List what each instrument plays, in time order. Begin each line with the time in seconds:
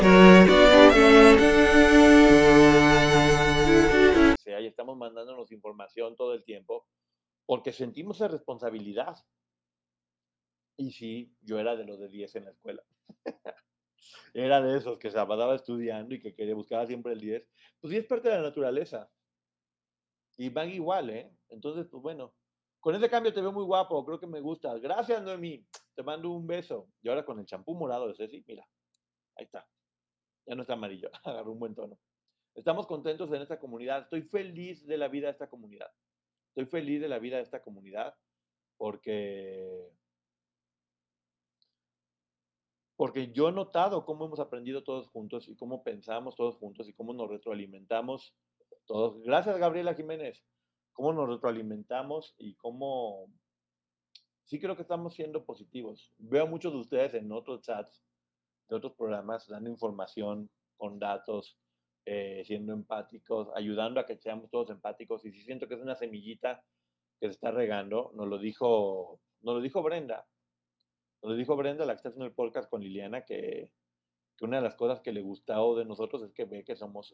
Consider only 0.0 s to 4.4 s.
0.00 cello F#3, viola F#4, violin A#4 C#5
0.45 cello B3, viola D4, violin F#4 D5
0.70 violin D4, viola G4
0.89 cello A3, viola C#4, violin A4 E5
1.38 cello D4, viola D4, violin F#5
2.29 cello D3
3.65 viola E4
3.90 cello D4, viola F#4
4.13 cello C#4, viola E4